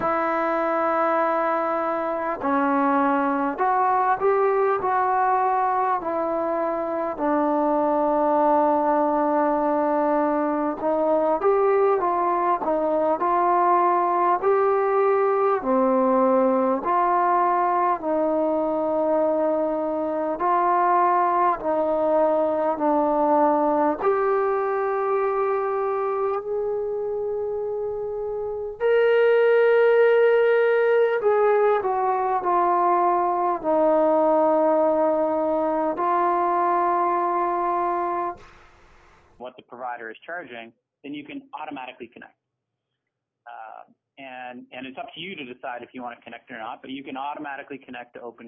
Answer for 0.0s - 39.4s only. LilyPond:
\new Staff \with { instrumentName = "trombone" } { \time 4/4 \tempo 4 = 50 e'2 cis'4 fis'8 g'8 | fis'4 e'4 d'2~ | d'4 dis'8 g'8 f'8 dis'8 f'4 | g'4 c'4 f'4 dis'4~ |
dis'4 f'4 dis'4 d'4 | g'2 gis'2 | ais'2 gis'8 fis'8 f'4 | dis'2 f'2 | }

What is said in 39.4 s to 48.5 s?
what the provider is charging, then you can automatically connect. Uh, and, and it's up to you to decide if you want to connect or not, but you can automatically connect to Open